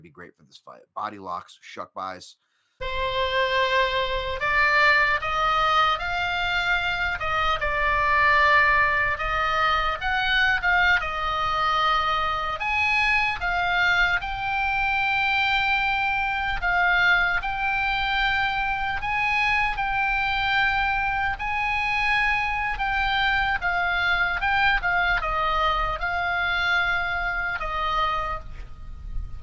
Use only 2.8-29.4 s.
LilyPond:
\new Staff \with { instrumentName = "oboe" } { \time 4/4 \tempo 4 = 75 c''2 d''4 dis''4 | f''4. dis''8 d''2 | dis''4 fis''8. f''8 dis''4.~ dis''16~ | dis''16 gis''4 f''4 g''4.~ g''16~ |
g''4~ g''16 f''4 g''4.~ g''16~ | g''16 gis''4 g''2 gis''8.~ | gis''4 g''4 f''4 g''8 f''8 | dis''4 f''2 dis''4 | }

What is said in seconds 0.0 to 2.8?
be great for this fight. Body locks, shuck buys.